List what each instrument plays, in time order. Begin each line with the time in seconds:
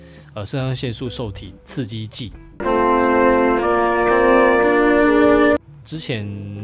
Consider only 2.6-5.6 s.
2.60 bassoon A3, cello C4, horn F4, trumpet C5
3.58 cello A#3, bassoon A#3, trumpet D5
4.09 cello C4
4.62 cello D4
5.05 horn G#4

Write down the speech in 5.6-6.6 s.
之前